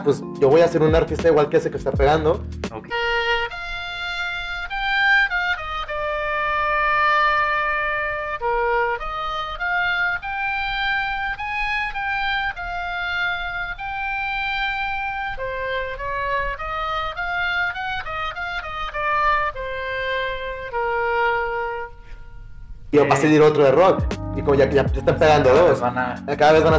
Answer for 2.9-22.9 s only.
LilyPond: \new Staff \with { instrumentName = "oboe" } { \time 4/4 \tempo 4 = 101 ais'4 f''2 g''4 | f''8 dis''8 d''2.~ | d''4~ d''16 ais'4 dis''4 f''8.~ | f''16 g''2 gis''4 g''8.~ |
g''16 f''2 g''4.~ g''16~ | g''4 c''4 cis''4 dis''4 | f''4 fis''8 dis''8 f''8 dis''8 d''4 | c''2 ais'2 | }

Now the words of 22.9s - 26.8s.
y va a salir otro de rock. Y como ya, ya están pegando Cada vez dos, van a- cada vez van a